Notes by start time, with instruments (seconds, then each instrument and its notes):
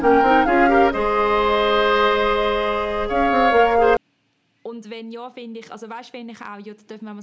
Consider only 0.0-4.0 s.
0.00 bassoon A#3, clarinet C#4, oboe A#4, flute G5
0.21 bassoon C4, clarinet D#4
0.45 bassoon C#4, clarinet F4, oboe G#4, flute F5
0.68 clarinet G4, oboe A#4
0.91 bassoon G#3, clarinet G#4, oboe C5, flute D#5
3.08 bassoon C#4, oboe C#5, flute F5
3.31 bassoon C4
3.51 bassoon A#3, clarinet A#4
3.77 clarinet G#4, oboe C5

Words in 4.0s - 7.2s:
Und wenn ja, finde ich, also weißt, wenn ich auch, ja, da dürfen wir mal